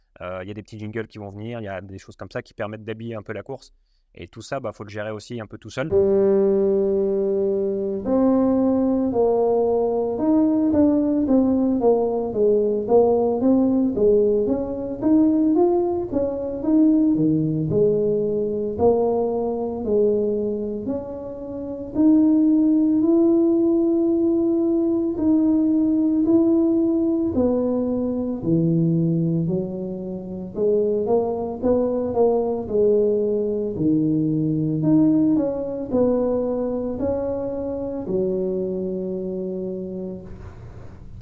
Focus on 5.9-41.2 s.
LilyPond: \new Staff \with { instrumentName = "tuba" } { \time 4/4 \tempo 4 = 56 g2 c'4 ais4 | dis'8 d'8 c'8 ais8 gis8 ais8 c'8 gis8 | cis'8 dis'8 f'8 cis'8 dis'8 dis8 gis4 | ais4 gis4 cis'4 dis'4 |
e'2 dis'4 e'4 | b4 e4 fis4 gis8 ais8 | b8 ais8 gis4 dis4 dis'8 cis'8 | b4 cis'4 fis2 | }